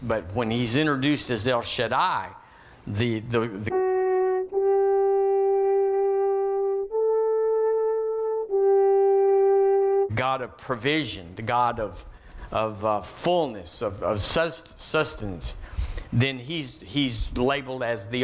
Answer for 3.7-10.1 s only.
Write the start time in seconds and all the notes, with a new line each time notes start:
3.70 F#4
4.51 G4
6.90 A4
8.49 G4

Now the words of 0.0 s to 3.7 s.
But when he's introduced as El Shaddai, the, the, the